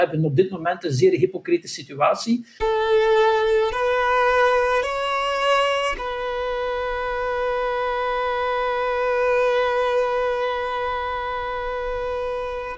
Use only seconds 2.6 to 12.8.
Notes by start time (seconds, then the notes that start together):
2.60 A4
3.72 B4
4.82 C#5
5.98 B4